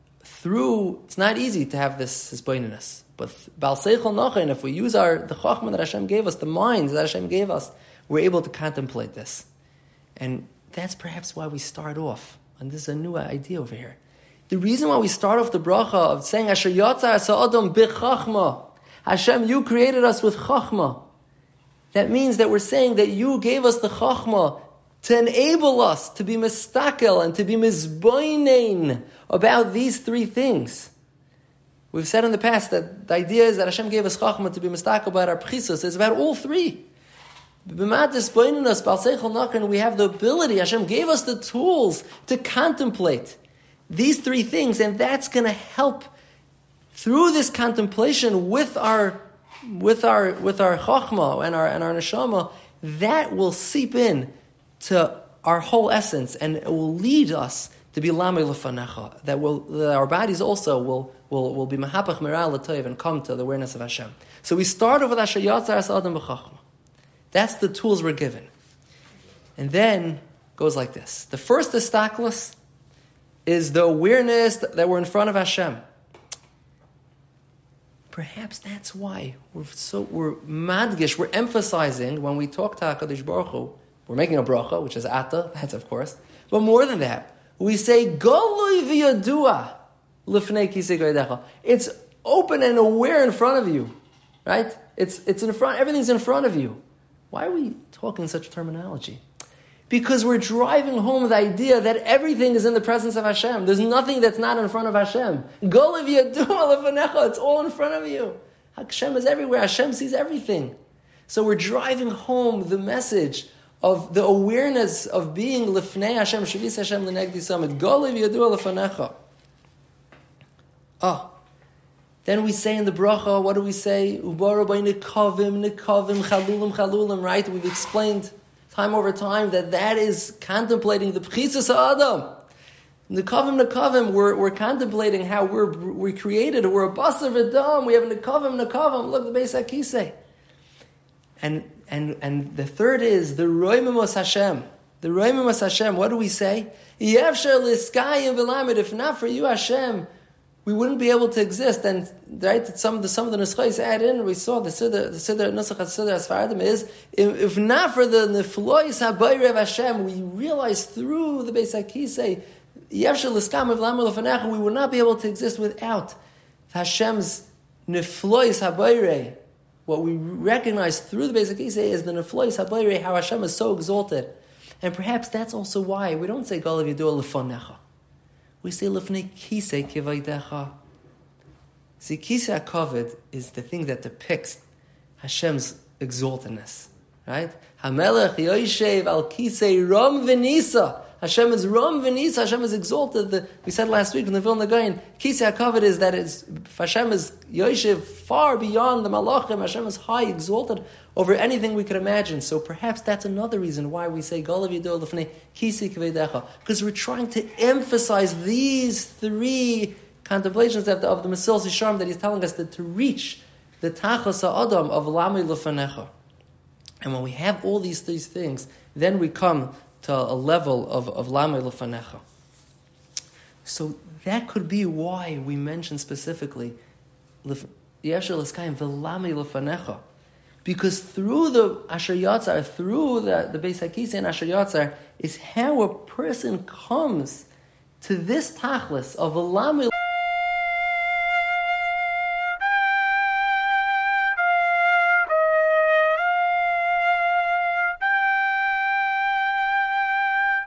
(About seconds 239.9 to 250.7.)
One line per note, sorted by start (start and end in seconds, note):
239.90 242.59 F5
242.59 244.36 G5
244.36 245.26 F5
245.28 246.17 D#5
246.17 247.96 F5
248.00 250.66 G5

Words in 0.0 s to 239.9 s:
through, it's not easy to have this hisbaininess, but Bal Seichel Nochen, if we use our, the Chachman that Hashem gave us, the minds that Hashem gave us, we're able to contemplate this. And that's perhaps why we start off, and this is a new idea over here. The reason why we start off the bracha of saying Asher Yotza Adam Bichachma, Hashem, you created us with Chachma. That means that we're saying that you gave us the chachma to enable us to be mistakel and to be mizboinen about these three things. We've said in the past that the idea is that Hashem gave us chachma to be mistakel about our pchisos. It's about all three. We have the ability, Hashem gave us the tools to contemplate these three things, and that's going to help through this contemplation with our with our with our chachma and our and our neshama, that will seep in to our whole essence, and it will lead us to be lame lefanecha, that will that our bodies also will will, will be mahapach l'toiv and come to the awareness of Hashem. So we start over with Asher Yatzar Adam b'chachma. That's the tools we're given, and then goes like this: the first istaklis is the awareness that we're in front of Hashem. Perhaps that's why we're so we're madgish. We're emphasizing when we talk to Hakadosh Baruch Hu, we're making a bracha, which is ata. That's of course, but more than that, we say goloi v'yadua lifnei kisei It's open and aware in front of you, right? It's it's in front. Everything's in front of you. Why are we talking such terminology? Because we're driving home the idea that everything is in the presence of Hashem. There's nothing that's not in front of Hashem. It's all in front of you. Hashem is everywhere. Hashem sees everything. So we're driving home the message of the awareness of being lifnei Hashem, shavis Hashem l'negdi summit. Goliv yadu lefanecha. Ah. Then we say in the bracha, what do we say? Ubara by chalulim, chalulim, right? We've explained time over time that that is contemplating the pchisus adam. Nekavim, nekavim, we're, we're contemplating how we're, we're created, we're a basar v'dam, we have nekavim, nekavim, look, the Beis HaKisei. And and, and the third is the Roimimos Hashem. The Roimimos Hashem, what do we say? If not for you, Hashem, we wouldn't be able to exist. And right, some of the some of the nuschais add in. We saw the siddur, the siddur nusach siddur asfaradim is if, not for the neflois of Hashem, we realize through the Beis Hakisei, yevshel liskam of lamu we would not be able to exist without Hashem's neflois habayre what we recognize through the basic Isay is the Neflois HaBayre, how Hashem is so exalted. And perhaps that's also why we don't say Galav Yidua Lefonecha. We say Lefnei Kisei Kivaydecha. See, Kisei HaKavod is the thing that depicts Hashem's exaltedness. Right? Hamelech Yoshev Al Kisei Rom Venisa. Hashem is Ram V'Nis, Hashem is exalted. The, we said last week in the Vilna Gaon, Kisei HaKavod is that it's, Hashem is Yoshev far beyond the Malachim. Hashem is high, exalted over anything we could imagine. So perhaps that's another reason why we say Golav Yidol Lefnei Kisi Kvedecha, because we're trying to emphasize these three contemplations of the, of the Mesilas Yesharim that he's telling us that to reach the Tachas Adam of Lami Lefanecha. And when we have all these these things, then we come to a level of, of Lame Lefanecha. So that could be why we mention specifically Yeshua L'skayim V'lame Lefanecha. Because through the Asher Yatzar, through the, the Beis Hakisi and Asher Yatzar, is how a person comes to this tachlis of V'lame